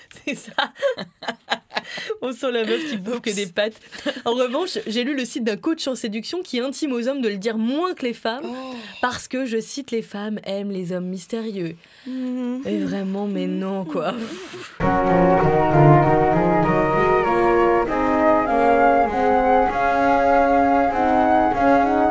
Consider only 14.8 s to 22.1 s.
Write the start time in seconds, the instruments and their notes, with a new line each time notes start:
14.80 double bass F#3, horn C#4, flute F#4 A#4
15.08 double bass F3
15.40 double bass D#3, horn D#4
15.72 double bass D3, flute F4
16.02 double bass D#3, flute F#4
16.33 double bass F3, flute G#4
16.62 double bass F#3, flute A#4 D#5
16.96 double bass G#3, horn F#4
17.23 double bass A#3, horn F4, flute C#5
17.85 double bass C4, horn D#4, flute G#4 D#5
18.45 double bass A#3, horn C#4, flute F5
19.06 double bass G#3, horn C4, flute F#5
19.67 horn C#4, double bass C#4, flute F5
20.90 double bass C4, horn D#4, flute F#5
21.53 double bass C#4, horn C#4, flute F5
21.83 horn D#4, flute F#5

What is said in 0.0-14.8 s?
C'est ça. On sent la meuf qui bouffe que des pâtes. En revanche, j'ai lu le site d'un coach en séduction qui intime aux hommes de le dire moins que les femmes parce que, je cite, les femmes aiment les hommes mystérieux. Et vraiment, mais non, quoi.